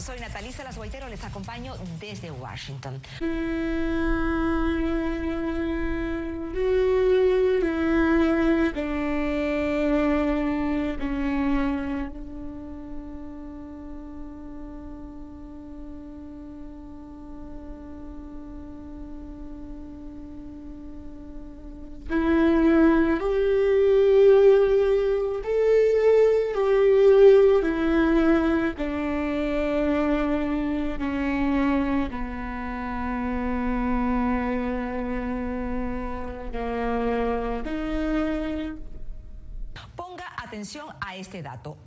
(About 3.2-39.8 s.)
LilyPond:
\new Staff \with { instrumentName = "viola" } { \time 4/4 \tempo 4 = 54 e'2. fis'4 | e'4 d'2 cis'4 | d'1~ | d'1~ |
d'4 e'4 g'2 | a'4 g'4 e'4 d'4~ | d'4 cis'4 b2~ | b2 ais4 dis'4 | }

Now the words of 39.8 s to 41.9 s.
Ponga atención a este dato.